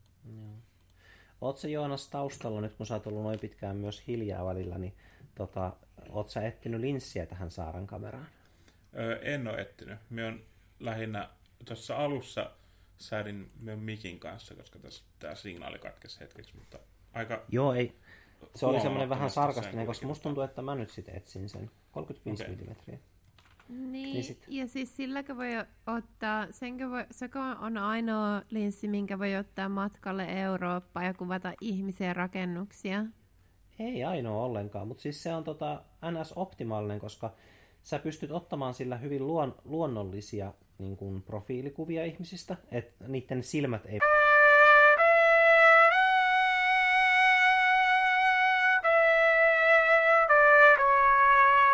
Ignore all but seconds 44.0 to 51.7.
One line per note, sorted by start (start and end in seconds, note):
44.00 44.97 D5
44.97 45.90 E5
45.90 48.81 F#5
48.83 50.28 E5
50.28 50.77 D5
50.77 51.74 C#5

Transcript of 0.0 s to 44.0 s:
Joo. Oot se Joonas taustalla nyt, kun sä oot ollut noin pitkään myös hiljaa välillä, niin tota, oot sä etsinyt linssiä tähän Saaran kameraan? Öö, en ole etsinyt. Me on lähinnä tuossa alussa säädin me mikin kanssa, koska tässä tämä signaali katkesi hetkeksi, mutta aika... Joo, ei. Se oli semmoinen vähän sarkastinen, koska musta tuntuu, että mä nyt sitten etsin sen 35 okay. mm. Niin, niin sit. ja siis silläkö voi ottaa, senkö voi, sekö on ainoa linssi, minkä voi ottaa matkalle Eurooppaan ja kuvata ihmisiä rakennuksia? Ei ainoa ollenkaan, mutta siis se on tota NS-optimaalinen, koska sä pystyt ottamaan sillä hyvin luon, luonnollisia niin kuin profiilikuvia ihmisistä, että niiden silmät ei